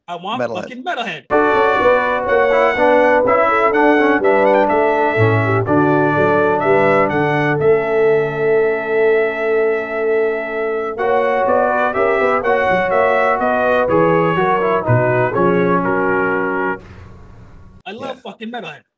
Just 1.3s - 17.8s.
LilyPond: <<
  \new Staff \with { instrumentName = "trumpet" } { \time 4/4 \tempo 4 = 124 d''2 fis''2 | e''4 fis''4 e''8 fis''16 g''16 e''4~ | e''4 d''2 e''4 | fis''4 e''2.~ |
e''1 | fis''4 d''4 e''4 fis''4 | e''4 dis''4 cis''2 | b'4 cis''4 ais'2 | }
  \new Staff \with { instrumentName = "horn" } { \time 4/4 a'4 b'4 cis''4 b'4~ | b'8 a'4. b'4 a'4~ | a'8 g'8 fis'4 a'4 b'4 | a'1~ |
a'1 | cis''4. b'8 ais'8 b'8 cis''4~ | cis''4 b'2 ais'4 | fis'4 gis'4 fis'2 | }
  \new Staff \with { instrumentName = "trombone" } { \time 4/4 fis'2~ fis'8 e'8 d'4 | e'4 d'8 cis'8 d'2 | cis'4 d'2.~ | d'4 cis'2.~ |
cis'1 | fis'2 g'4 fis'4~ | fis'2 gis'4 fis'8 e'8 | dis'4 cis'2. | }
  \new Staff \with { instrumentName = "tuba" } { \time 4/4 d'8 cis'8 b4 ais4 b4 | cis'4 d'4 g4 a4 | a,4 d4 fis4 g4 | d4 a2.~ |
a1 | ais4 b4 cis'8 b8 ais8 fis8 | ais4 b4 e4 fis4 | b,4 f4 fis2 | }
>>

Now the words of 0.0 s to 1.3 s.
I want Metalhead. fucking metalhead.